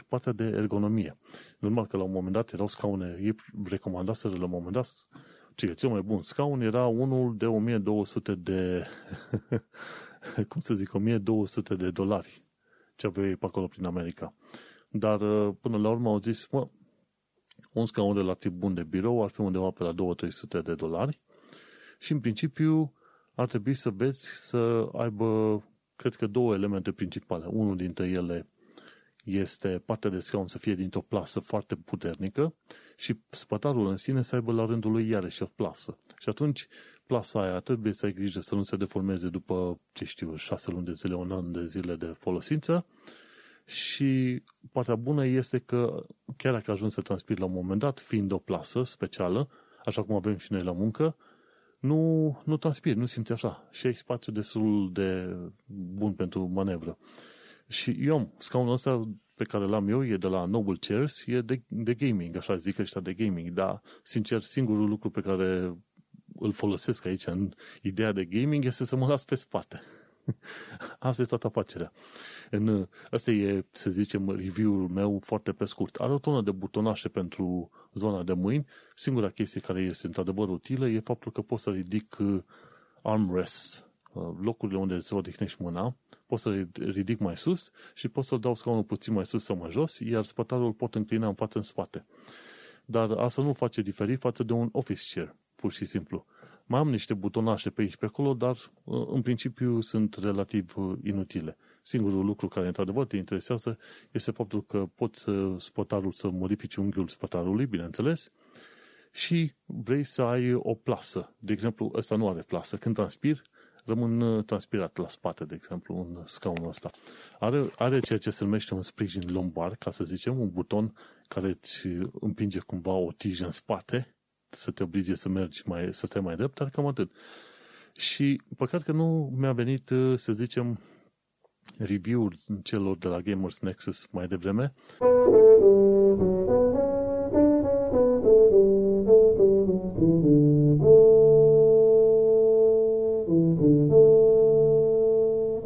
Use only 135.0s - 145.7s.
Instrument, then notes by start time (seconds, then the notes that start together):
tuba
135.01 B3
135.32 A3
135.60 G3
136.18 F#3
136.47 B3
136.72 C#4
137.33 D4
137.62 C#4
137.92 B3
138.23 A3
138.50 G3
139.06 A3
139.37 G3
139.66 F#3
139.97 E3
140.21 D3
140.82 A3
143.27 E3
143.60 D3
143.89 A3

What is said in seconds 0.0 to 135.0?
partea de ergonomie. Normal că la un moment dat erau scaune, ei recomandaseră la un moment dat ce cel mai bun scaun era unul de 1200 de cum să zic, 1200 de dolari ce aveai pe acolo prin America. Dar uh, până la urmă au zis, mă, un scaun relativ bun de birou ar fi undeva pe la 2-300 de dolari și în principiu ar trebui să vezi să aibă, cred că două elemente principale. Unul dintre ele este partea de scaun să fie dintr-o plasă foarte puternică și spătarul în sine să aibă la rândul lui iarăși o plasă. Și atunci plasa aia trebuie să ai grijă să nu se deformeze după, ce știu, șase luni de zile, un an de zile de folosință și partea bună este că chiar dacă ajungi să transpiri la un moment dat, fiind o plasă specială, așa cum avem și noi la muncă, nu, nu transpiri, nu simți așa. Și ai spațiu destul de bun pentru manevră. Și eu, scaunul ăsta pe care l-am eu e de la Noble Chairs, e de, de gaming, așa zic ăștia de gaming, dar, sincer, singurul lucru pe care îl folosesc aici în ideea de gaming este să mă las pe spate. Asta e toată afacerea. În, asta e, să zicem, review-ul meu foarte pe scurt. Are o tonă de butonașe pentru zona de mâini. Singura chestie care este într-adevăr utilă e faptul că pot să ridic uh, armrests, uh, locurile unde se odihnești mâna, pot să ridic mai sus și pot să dau scaunul puțin mai sus sau mai jos, iar spătarul pot înclina în față în spate. Dar asta nu face diferit față de un office chair, pur și simplu. Mai am niște butonașe pe aici pe acolo, dar uh, în principiu sunt relativ inutile. Singurul lucru care într-adevăr te interesează este faptul că poți spătarul să modifici unghiul spătarului, bineînțeles, și vrei să ai o plasă. De exemplu, ăsta nu are plasă. Când transpir, rămân uh, transpirat la spate, de exemplu, un scaunul ăsta. Are, are ceea ce se numește un sprijin lombar, ca să zicem, un buton care îți împinge cumva o tijă în spate, să te oblige să mergi mai, să stai mai drept, dar cam atât. Și păcat că nu mi-a venit, uh, să zicem, review-ul celor de la Gamers Nexus mai devreme,